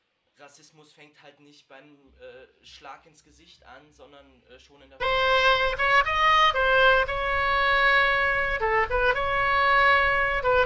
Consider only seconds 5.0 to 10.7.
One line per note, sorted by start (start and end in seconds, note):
5.00 5.76 C5
5.78 6.03 C#5
6.05 6.54 D#5
6.54 7.05 C5
7.07 8.60 C#5
8.60 8.86 A4
8.90 9.14 B4
9.14 10.43 C#5
10.43 10.66 B4